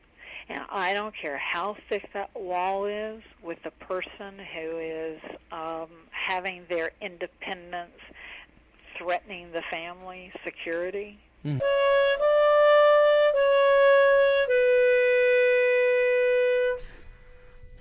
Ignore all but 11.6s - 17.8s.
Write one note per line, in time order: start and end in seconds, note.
11.60 12.18 C#5
12.19 13.33 D5
13.33 14.47 C#5
14.47 16.78 B4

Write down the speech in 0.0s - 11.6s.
And I don't care how thick that wall is with the person who is um, having their independence threatening the family security, Mhm.